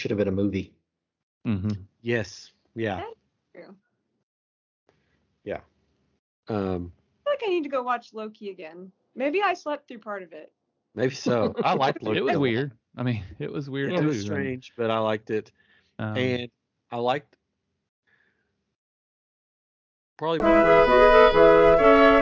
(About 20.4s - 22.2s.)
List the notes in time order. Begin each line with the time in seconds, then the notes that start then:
20.40 G#3 E4 B4 E5
20.63 E3 G#4
20.84 B3 F#4 D#5
20.97 G#4
21.10 A4
21.31 E3 G#4
21.37 E5
21.76 C#4 A4 C#5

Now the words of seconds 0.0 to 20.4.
should have been a movie. Mm-hmm. Yes. Yeah. True. Um. I feel like I need to go watch Loki again. Maybe I slept through part of it. Maybe so. I liked Loki. it was weird. I mean, it was weird It too. was and, strange, but I liked it. um, and I liked probably